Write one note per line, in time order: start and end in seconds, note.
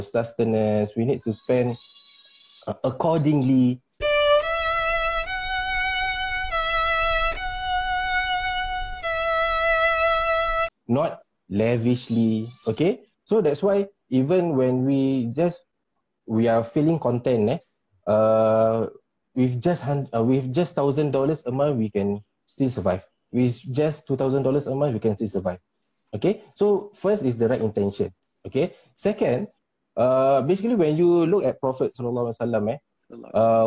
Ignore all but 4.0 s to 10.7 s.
4.01 4.42 D5
4.42 5.25 E5
5.25 6.50 F#5
6.51 7.34 E5
7.36 9.02 F#5
9.02 10.69 E5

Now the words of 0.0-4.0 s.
sustenance. We need to spend uh, accordingly,